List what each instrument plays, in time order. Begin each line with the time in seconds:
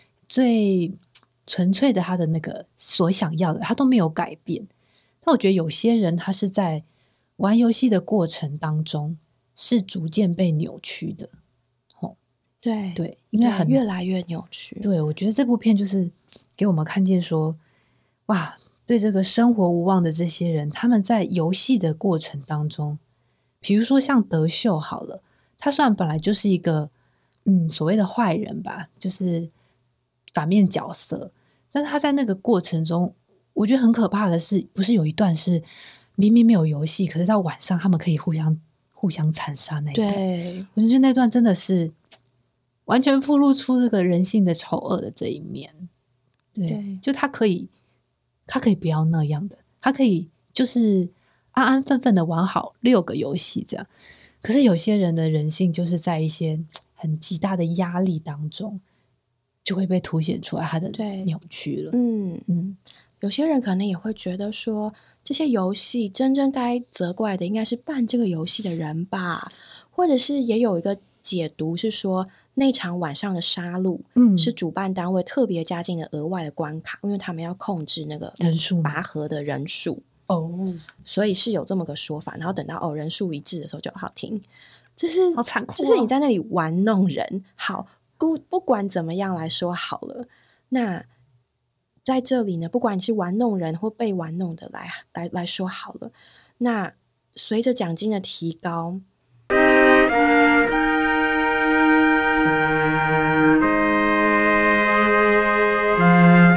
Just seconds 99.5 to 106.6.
99.50 cello C4, clarinet D#4, trumpet G4 D#5
100.08 cello A#3, trumpet A#4 F5
100.14 clarinet D4
100.67 clarinet D#4, cello D#4, trumpet G5
102.45 cello D#3
103.60 cello G#3, trumpet C5 D#5
104.83 clarinet G#4
105.97 cello F3, trumpet F5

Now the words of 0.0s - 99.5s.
最纯粹的他的那个所想要的，他都没有改变。但我觉得有些人，他是在玩游戏的过程当中，是逐渐被扭曲的。哦对对，应该很越来越扭曲。对，我觉得这部片就是给我们看见说，哇，对这个生活无望的这些人，他们在游戏的过程当中，比如说像德秀好了，他虽然本来就是一个嗯所谓的坏人吧，就是反面角色，但是他在那个过程中，我觉得很可怕的是，不是有一段是明明没有游戏，可是到晚上他们可以互相互相残杀那一段，我就觉得那段真的是。完全暴露出这个人性的丑恶的这一面，对，就他可以他可以不要那样的，他可以就是安安分分的玩好六个游戏这样。可是有些人的人性就是在一些很极大的压力当中，就会被凸显出来他的对扭曲了。嗯，嗯，有些人可能也会觉得说，这些游戏真正该责怪的应该是办这个游戏的人吧，或者是也有一个解读是说，那场晚上的杀戮嗯是主办单位特别加进了额外的关卡，因为他们要控制那个人数拔河的人数，哦，所以是有这么个说法。然后等到哦人数一致的时候就好听，就是好残酷哦就是你在那里玩弄人。好，不不管怎么样来说好了，那在这里呢，不管你是玩弄人或被玩弄的来来来说好了，那随着奖金的提高，